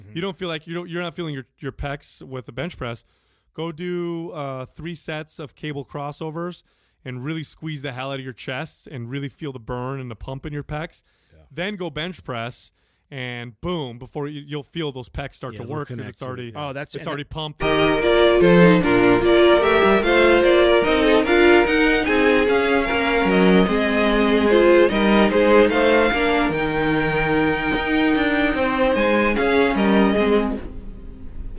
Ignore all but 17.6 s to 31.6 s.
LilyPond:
<<
  \new Staff \with { instrumentName = "violin" } { \time 4/4 \tempo 4 = 148 dis''4 d''4 c''4 ais'4 | d''4 e''4 f''4 d''4 | dis''4 f''4 fis''4 gis''4 | f''2 dis''2~ |
dis''4 c''4 dis''4 c''4 | f''2 g''2~ | g''1 | gis''4 f''4 dis''2 | }
  \new Staff \with { instrumentName = "violin" } { \time 4/4 ais'2 a'4 f'4 | ais'2 c''4. ais'8~ | ais'8 a'8 ais'2 gis'4~ | gis'4 ais'2 gis'4~ |
gis'2 ais'4 gis'4 | c''4 ais'2.~ | ais'2. c''4~ | c''4 gis'4 ais'4 gis'4 | }
  \new Staff \with { instrumentName = "viola" } { \time 4/4 g'4 f'4. dis'8 d'4 | f'4 g'4 f'2 | dis'4 f'4 dis'2 | cis'2. c'4~ |
c'4 f'4 dis'2~ | dis'4 d'4 dis'2~ | dis'1~ | dis'4 cis'2 c'4 | }
  \new Staff \with { instrumentName = "cello" } { \time 4/4 dis4 ais4 f4 ais,4 | ais4 a8 g8 a4 ais4 | c'4 d'4 dis'4 c'4 | cis'4 ais4 fis4 gis4~ |
gis2 g4 gis4 | a4 ais4 dis2~ | dis4 dis'4 d'4 c'4 | gis4 cis'4 g4 gis4 | }
>>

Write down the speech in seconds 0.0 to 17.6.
You don't feel like you don't you're not feeling your your pecs with the bench press. Go do uh, three sets of cable crossovers and really squeeze the hell out of your chest and really feel the burn and the pump in your pecs. Then go bench press and boom before you, you'll feel those pecs start Yeah, to work because it's already. Oh, that's it's already that- pumped.